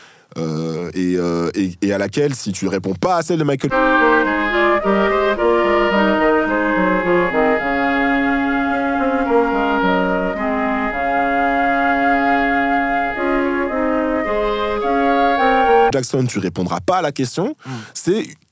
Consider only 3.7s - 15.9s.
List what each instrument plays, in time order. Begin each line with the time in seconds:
3.70 bassoon C4, clarinet D#4, oboe G4, flute C5
3.99 bassoon A#3
4.24 bassoon G#3, oboe G#4
4.49 clarinet F4, flute D5
4.79 bassoon G3, clarinet G4, oboe A#4, flute D#5
5.09 bassoon G#3, oboe C5
5.35 bassoon A#3, clarinet F4, oboe A#4, flute D5
5.63 bassoon G#3
5.90 bassoon G3, clarinet D#4, flute D#5
6.18 bassoon D#3
6.46 bassoon G#3, oboe G#4, flute C5
6.76 bassoon F#3
7.02 bassoon F3, clarinet F4, flute C#5
7.29 bassoon D#3, clarinet C4, flute D#5
7.59 bassoon C#3, clarinet C#4, flute F5
8.69 bassoon C#4
8.98 bassoon C4
9.25 bassoon A#3, oboe A#4
9.52 bassoon G#3
9.81 bassoon F#3, flute D#5
10.34 bassoon G#3, clarinet C4, oboe G#4
10.91 bassoon C#3, clarinet C#4, flute F5
13.14 bassoon C#4, clarinet F4, flute D#5
13.43 flute C#5
13.67 bassoon C4, clarinet D#4, flute D#5
14.24 bassoon G#3, clarinet G#4, oboe C5
14.80 bassoon C#4, oboe C#5, flute F5
15.36 bassoon C4, clarinet A#4, flute G5
15.66 bassoon A#3